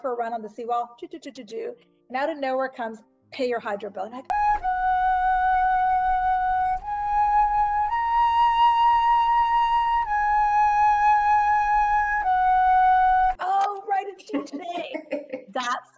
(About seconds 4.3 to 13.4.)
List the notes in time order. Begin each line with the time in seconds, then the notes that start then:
4.30 G#5
4.61 F#5
6.81 G#5
7.89 A#5
10.04 G#5
12.22 F#5